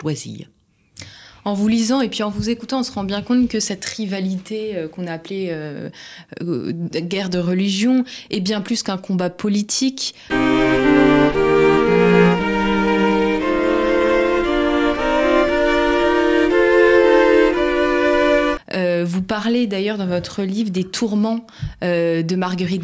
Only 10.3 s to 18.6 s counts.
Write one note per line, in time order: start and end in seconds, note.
10.30 10.82 C3
10.30 11.32 C4
10.30 10.82 D#4
10.30 11.32 G4
10.82 11.34 D3
10.82 11.33 D4
11.32 11.86 D#3
11.32 12.36 A#3
11.32 11.85 G4
11.32 13.39 A#4
11.85 12.38 F3
11.85 12.37 G#4
12.38 13.39 G3
12.38 14.45 D#4
12.38 13.41 A#4
13.39 14.43 A3
13.39 14.96 F4
13.39 14.43 C5
14.43 14.95 A#3
14.43 14.98 D4
14.43 16.49 D5
14.95 15.47 C4
14.95 15.46 D#4
14.95 15.22 A#4
15.22 15.47 F4
15.46 16.01 D4
15.46 18.56 F4
15.46 16.49 A#4
16.02 16.50 D#4
16.49 17.01 F4
16.49 17.52 A4
16.49 17.53 C5
17.01 17.52 D#4
17.52 18.57 D4
17.52 18.56 B4
17.52 18.57 D5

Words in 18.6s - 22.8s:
vous parlez d'ailleurs dans votre livre des tourments de Marguerite